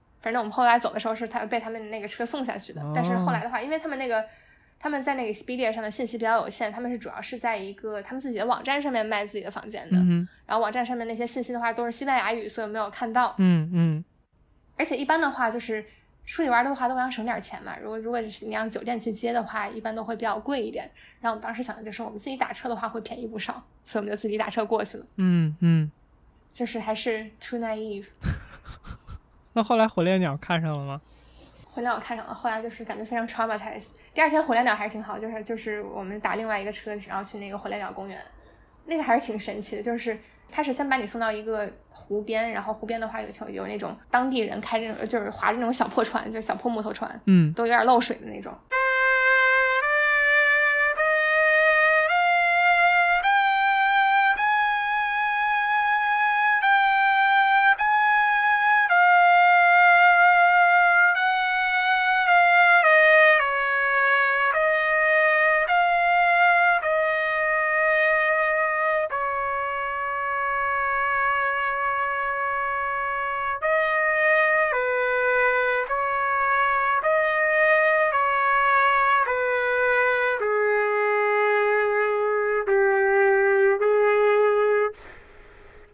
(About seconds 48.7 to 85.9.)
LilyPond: \new Staff \with { instrumentName = "trumpet" } { \time 4/4 \tempo 4 = 53 c''4 d''4 dis''4 f''4 | g''4 gis''2 g''4 | gis''4 f''2 fis''4 | f''8 dis''8 cis''4 dis''4 f''4 |
dis''2 cis''2~ | cis''2 dis''4 b'4 | cis''4 dis''4 cis''4 b'4 | gis'2 g'4 gis'4 | }